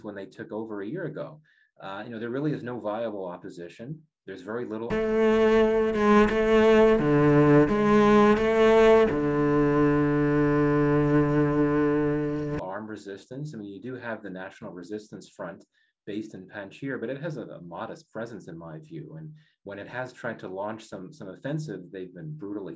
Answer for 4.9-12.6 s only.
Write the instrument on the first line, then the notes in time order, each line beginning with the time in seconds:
cello
4.90 A3
5.94 G#3
6.29 A3
6.99 D3
7.68 G#3
8.37 A3
9.10 D3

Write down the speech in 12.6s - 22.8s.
armed resistance. I mean, you do have the National Resistance Front based in Panjshir, but it has a, a, modest presence in my view. And when it has tried to launch some some offensive, they've been brutally